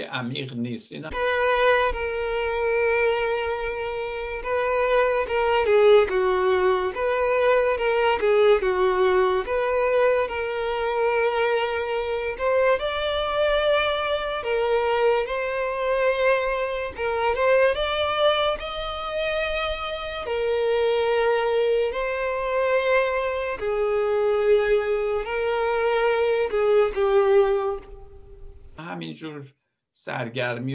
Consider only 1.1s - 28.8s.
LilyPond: \new Staff \with { instrumentName = "violin" } { \time 4/4 \tempo 4 = 72 b'4 ais'2. | b'4 ais'8 gis'8 fis'4 b'4 | ais'8 gis'8 fis'4 b'4 ais'4~ | ais'4. c''8 d''2 |
ais'4 c''2 ais'8 c''8 | d''4 dis''2 ais'4~ | ais'4 c''2 gis'4~ | gis'4 ais'4. gis'8 g'4 | }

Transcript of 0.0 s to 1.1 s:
عمیق نیست. اینا